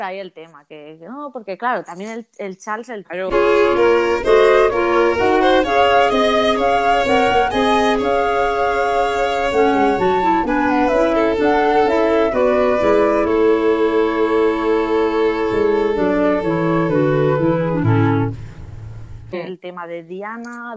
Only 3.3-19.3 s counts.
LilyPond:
<<
  \new Staff \with { instrumentName = "flute" } { \time 4/4 \tempo 4 = 128 cis''2 dis''4 cis''4 | fis''4 f''4 dis''4 f''4 | fis''4 gis''4 f''2~ | f''4~ f''16 fis''4 a''4 gis''8 fis''16~ |
fis''16 e''4 fis''4 e''4 d''8.~ | d''4~ d''16 cis''2~ cis''8.~ | cis''2. d''4 | cis''4 b'2 a'4 | }
  \new Staff \with { instrumentName = "violin" } { \time 4/4 gis'4 ais'4 c''4 ais'4~ | ais'8 c''8 cis''4 dis''4 cis''4~ | cis''4 dis''4 cis''2~ | cis''2.~ cis''16 b'8.~ |
b'8. a'2~ a'8 b'8.~ | b'4~ b'16 a'2~ a'8.~ | a'1~ | a'2~ a'8 gis'8 e'4 | }
  \new Staff \with { instrumentName = "clarinet" } { \time 4/4 f'2 fis'4 f'4 | fis'4 gis'2. | ais'4 gis'2.~ | gis'4~ gis'16 cis'4 fis'8 e'8 d'8.~ |
d'16 e'4 d'4 e'4 fis'8.~ | fis'16 e'2.~ e'8.~ | e'2. d'4 | e'4 fis'4 e'8. d'16 cis'4 | }
  \new Staff \with { instrumentName = "tuba" } { \time 4/4 cis'4 ais4 a4 ais4 | dis'4 cis'4 c'4 cis'4 | c'8 ais8 c'4 cis'2~ | cis'4~ cis'16 a8 gis8 fis4 b8.~ |
b16 cis'4 d'4 cis'4 b8.~ | b16 gis4 a2~ a8.~ | a2 gis4 fis4 | e4 d4 e4 a,4 | }
>>